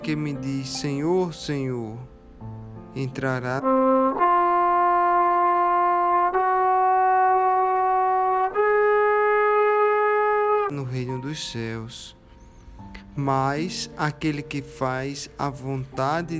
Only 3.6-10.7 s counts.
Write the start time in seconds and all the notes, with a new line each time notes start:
3.60 C4
4.18 F4
6.33 F#4
8.54 G#4